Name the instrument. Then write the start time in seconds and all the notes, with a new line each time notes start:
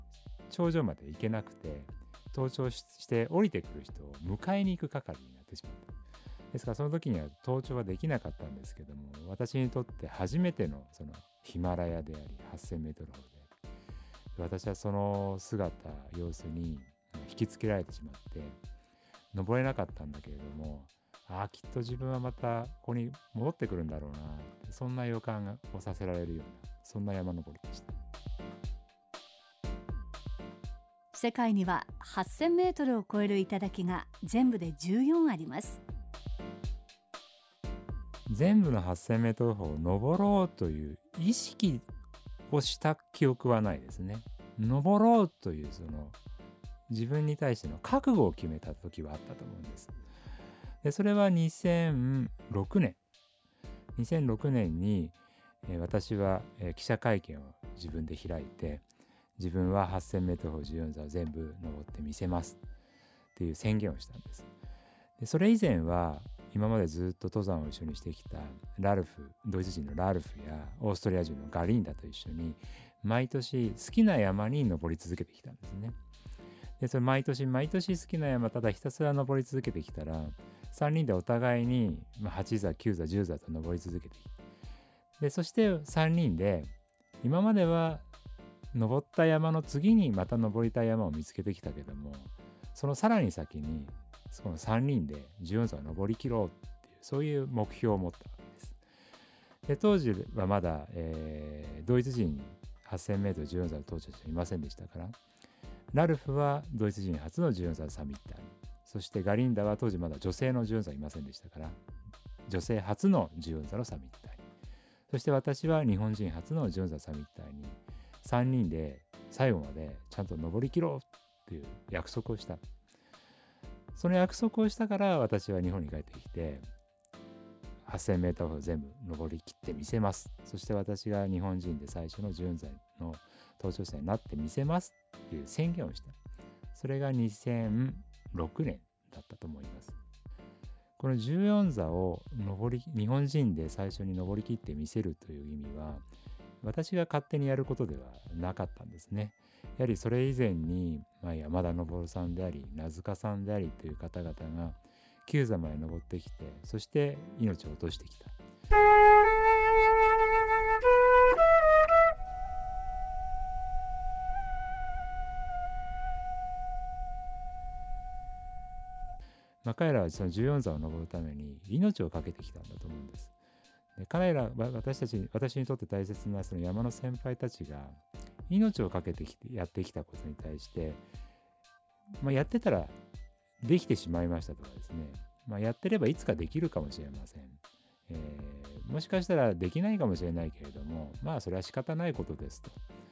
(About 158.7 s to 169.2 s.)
flute
158.71 G#4
159.23 A4
160.82 B4
161.36 E5
161.61 D#5
161.87 E5
162.10 F#5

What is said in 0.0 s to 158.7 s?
頂上まで行けなくて登頂して降りてくる人を迎えに行く係になってしまった。ですからその時には登頂はできなかったんですけども私にとって初めてのその ヒマラヤであり 8000m ほどで 私はその姿様子に引きつけられてしまって登れなかったんだけれどもああきっと自分はまたここに戻ってくるんだろうなそんな予感をさせられるようなそんな山登りでした。世界には8000メートルを超える頂が全部で14あります。全部の8000メートル峰を登ろうという意識 をした記憶はないですね。登ろうというその自分に対しての覚悟を決めた時はあったと思うんです。でそれは2006年 2006年に、私は、記者会見を自分で開いて 自分は 8000m 峰14座を全部登ってみせます っていう宣言をしたんです。でそれ以前は今までずっと登山を一緒にしてきたラルフドイツ人のラルフやオーストリア人のガリンダと一緒に毎年好きな山に登り続けてきたんですね。でそれ毎年毎年好きな山ただひたすら登り続けてきたら 3人でお互いに8座9座10座と登り続けてきて でそして3人で 今までは登った山の次にまた登りたい山を見つけてきたけどもそのさらに先に その3人で14座を登りきろうっ ていうそういう目標を持ったわけです。で当時はまだ、えー、ドイツ人に 8000m14 座を登頂者いませんでしたから ラルフはドイツ人初の14座サミッターに そしてガリンダは当時まだ女性の14座いませんでしたから 女性初の14座のサミッターに そして私は日本人初の14座サミッターに 3人で最後までちゃんと登りきろうっていう約束をした。その約束をしたから私は日本に帰ってきて 8000m を全部登りきってみせます。そして私が日本人で最初の14歳 の登頂者になってみせますっていう宣言をした。それが2006 年だったと思います。この14座を登り日本人で最初に登りきってみせるという意味は 私が勝手にやることではなかったんですね。やはりそれ以前に、まあ、山田昇さんであり名塚さんでありという方々が 9座まで登ってきてそして命を落としてきた、